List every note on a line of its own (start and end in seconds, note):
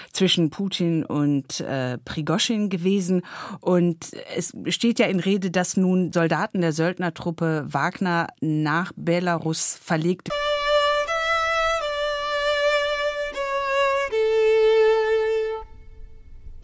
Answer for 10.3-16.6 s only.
10.30 11.06 D5
11.07 11.80 E5
11.80 13.32 D5
13.34 14.10 C#5
14.10 15.62 A4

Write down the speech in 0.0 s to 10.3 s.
zwischen Putin und äh, Prigoschin gewesen. Und es steht ja in Rede, dass nun Soldaten der Söldnertruppe Wagner nach Belarus verlegt